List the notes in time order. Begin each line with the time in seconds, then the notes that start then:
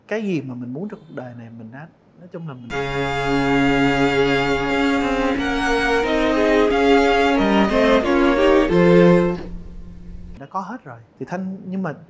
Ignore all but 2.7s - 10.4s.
2.70 C#3 C#4 G#4 F5
4.70 C#4
5.01 C4
5.37 A#3 A#4 F#5
6.03 C4 D#4 D#5
6.34 G#4
6.68 C#4 F5
7.34 G3 A#4 D#5
7.68 A3 C4 C5
8.01 A#3 C#4 F4 C#5
8.36 D#4 G4
8.68 F3 F4 A4 C5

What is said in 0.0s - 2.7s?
Cái gì mà mình muốn trong cuộc đời này mình đã nói chung là mình